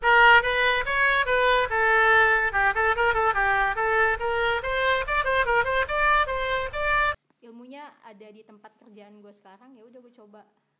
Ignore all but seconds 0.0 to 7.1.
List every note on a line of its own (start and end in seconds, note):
0.02 0.42 A#4
0.42 0.84 B4
0.85 1.26 C#5
1.26 1.68 B4
1.70 2.52 A4
2.52 2.73 G4
2.74 2.95 A4
2.96 3.14 A#4
3.14 3.34 A4
3.34 3.75 G4
3.75 4.17 A4
4.19 4.61 A#4
4.62 5.04 C5
5.07 5.24 D5
5.24 5.45 C5
5.45 5.64 A#4
5.64 5.85 C5
5.88 6.27 D5
6.27 6.68 C5
6.72 7.14 D5